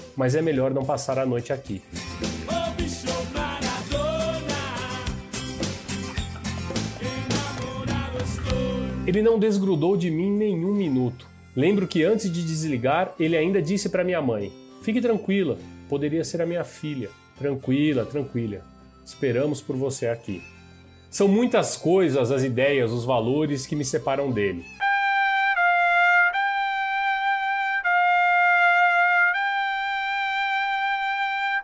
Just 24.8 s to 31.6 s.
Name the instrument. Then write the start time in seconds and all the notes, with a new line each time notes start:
trumpet
24.80 G5
25.55 F5
26.33 G5
27.83 F5
29.33 G5